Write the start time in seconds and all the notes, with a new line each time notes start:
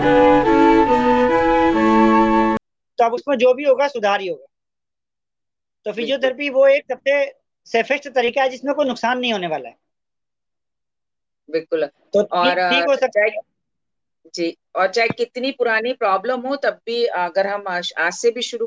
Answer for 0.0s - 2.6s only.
0.00 B3 D4 B4 G#5
0.43 C#4 E4 A4 A5
0.86 B3 D#4 B4
1.28 E4 G#5
1.72 A3 C#5 A5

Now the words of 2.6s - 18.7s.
तो अब उसमें जो भी होगा सुधार ही होगा। तो फिजियोथेरेपी वो एक सबसे सेफेस्ट तरीका है जिसमें कोई नुकसान नहीं होने वाला है। बिल्कुल। तो और ठीक हो सकता है। जी और चाहे कितनी पुरानी प्रॉब्लम हो तब भी अगर हम आज से भी शुरू